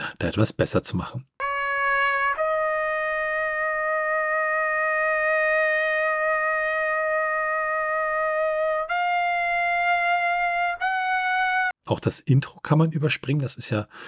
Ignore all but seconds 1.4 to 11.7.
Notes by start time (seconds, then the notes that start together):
1.40 C#5
2.37 D#5
8.88 F5
10.80 F#5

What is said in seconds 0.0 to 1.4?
da etwas besser zu machen.